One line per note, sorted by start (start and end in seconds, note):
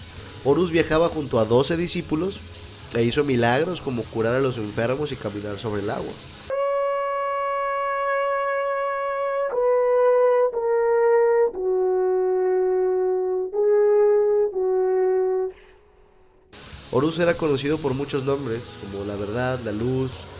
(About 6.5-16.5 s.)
6.50 9.50 C#5
9.52 10.52 B4
10.53 11.53 A#4
11.53 13.52 F#4
13.52 14.51 G#4
14.51 15.51 F#4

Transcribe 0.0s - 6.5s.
Horus viajaba junto a 12 discípulos e hizo milagros como curar a los enfermos y caminar sobre el agua.